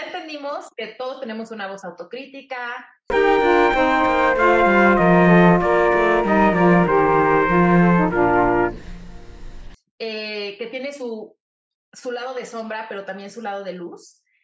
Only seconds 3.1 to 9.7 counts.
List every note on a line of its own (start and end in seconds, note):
3.10 3.41 D#4
3.10 3.40 G4
3.10 3.73 A#4
3.10 4.37 G5
3.40 3.72 D4
3.40 3.72 F4
3.72 4.05 C4
3.72 4.35 D#4
3.72 4.99 C5
4.05 4.36 A#3
4.36 4.65 A3
4.36 6.24 F4
4.36 4.96 F5
4.65 4.97 G3
4.96 5.60 F3
4.96 5.27 A#4
4.96 5.59 D#5
5.27 5.58 A4
5.60 5.92 A#3
5.60 7.80 A#4
5.60 6.23 D5
5.93 6.24 A3
6.24 6.53 G3
6.24 6.55 D#4
6.24 6.54 D#5
6.53 6.84 F3
6.53 6.86 F4
6.53 6.85 D5
6.85 7.48 D#3
6.85 7.46 G4
6.85 8.10 C5
7.46 8.10 F3
7.46 7.93 F4
7.80 8.11 A4
7.95 8.11 D#4
8.10 8.72 A#2
8.10 8.74 D4
8.10 8.74 F4
8.10 8.73 A#4